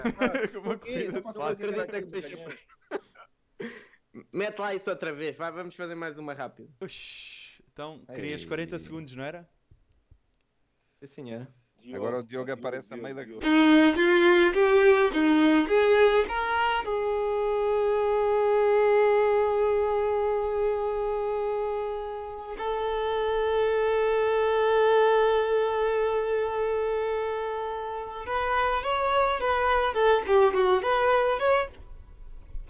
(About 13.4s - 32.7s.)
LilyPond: \new Staff \with { instrumentName = "violin" } { \time 4/4 \tempo 4 = 105 dis'4 f'4 g'4 dis'4 | gis'4 ais'4 gis'2~ | gis'1~ | gis'1 |
a'1~ | a'1~ | a'2 b'4 cis''4 | b'4 a'8 g'8 fis'8 b'4 cis''8 | }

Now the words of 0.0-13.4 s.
Com uma corrida o quê? Não Acredita que seja-. Mete lá isso outra vez, vai, vamos fazer mais uma rápida. Oxi. Então, querias Ei. 40 segundos, não era? Sim, senhora. Agora o Diogo aparece a Diogo, meio da, Diogo.